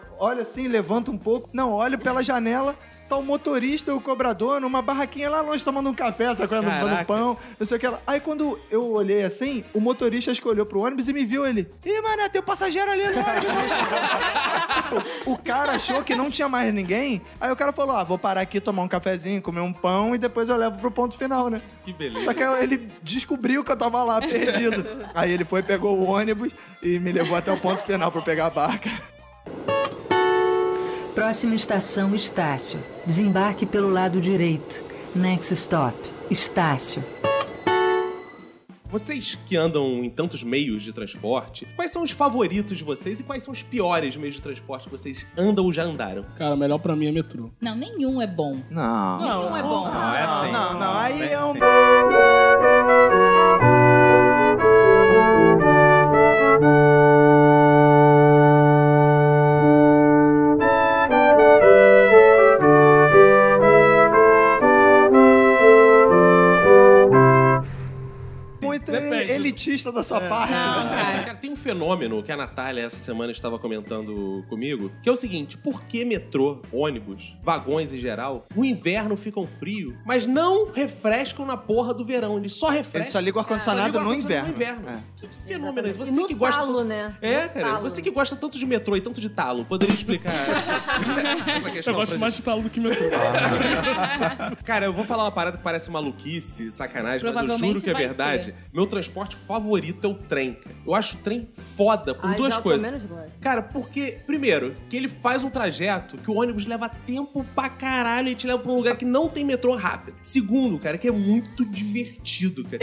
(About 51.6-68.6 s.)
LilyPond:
<<
  \new Staff \with { instrumentName = "trumpet" } { \time 4/4 \tempo 4 = 120 d''4 fis''4 d''8 e''8 cis''4 | b'2 cis''2 | d''4 e''4 fis''2~ | fis''1~ |
fis''2 a''4 g''8 fis''8 | e''2 d''2 | e''4 c''4 d''4 e''4~ | e''4 d''2 c''4 | }
  \new Staff \with { instrumentName = "horn" } { \time 4/4 b'4 cis''4 b'4 ais'4 | fis'4. gis'8 a'4. g'8 | fis'4 a'2.~ | a'1~ |
a'2. d''4~ | d''4 cis''4 a'4 b'4~ | b'4 a'4 g'2 | a'2 g'2 | }
  \new Staff \with { instrumentName = "trombone" } { \time 4/4 fis'2.~ fis'8 e'8 | d'2 e'4 a4 | d'4. cis'8 d'2~ | d'1~ |
d'2 e'4 d'4 | b'4 a'8 g'8 fis'4 g'4 | e'2 d'4 c'4~ | c'2 b4 e'4 | }
  \new Staff \with { instrumentName = "tuba" } { \time 4/4 b4 ais4 b4 fis4 | b,4 b4 a8 g8 fis8 e8 | d4 a4 d2~ | d1 |
d'2 cis'4 b8 a8 | g4 a4 d4 g4 | gis4 a4 b4 c'4 | a4 f4 g4 c4 | }
>>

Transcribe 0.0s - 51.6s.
olho assim, levanto um pouco, não, olho pela janela, tá o motorista e o cobrador numa barraquinha lá longe tomando um café, sacando Caraca. no pão, não sei o que lá. Aí quando eu olhei assim, o motorista acho que olhou pro ônibus e me viu ele. Ih, mané, tem um passageiro ali no ônibus. tipo, o cara achou que não tinha mais ninguém. Aí o cara falou: ah, vou parar aqui, tomar um cafezinho, comer um pão e depois eu levo pro ponto final, né? Que beleza. Só que aí ele descobriu que eu tava lá, perdido. Aí ele foi, pegou o ônibus e me levou até o ponto final pra eu pegar a barca. Próxima estação Estácio. Desembarque pelo lado direito. Next stop. Estácio. Vocês que andam em tantos meios de transporte, quais são os favoritos de vocês e quais são os piores meios de transporte que vocês andam ou já andaram? Cara, melhor pra mim é metrô. Não, nenhum é bom. Não. Nenhum é bom. Não, é assim. Não, não, aí é um sim.